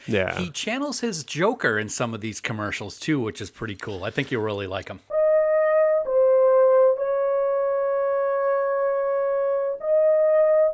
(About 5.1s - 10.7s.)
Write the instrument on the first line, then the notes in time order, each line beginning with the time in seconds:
horn
5.10 D#5
6.05 C5
6.96 C#5
9.80 D#5